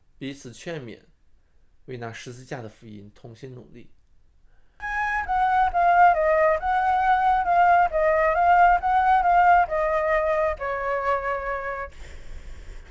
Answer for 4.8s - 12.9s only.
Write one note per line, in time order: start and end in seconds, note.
4.80 5.24 G#5
5.26 5.70 F#5
5.73 6.14 F5
6.14 6.58 D#5
6.59 7.44 F#5
7.44 7.88 F5
7.90 8.34 D#5
8.34 8.78 F5
8.80 9.22 F#5
9.22 9.66 F5
9.67 10.56 D#5
10.59 11.91 C#5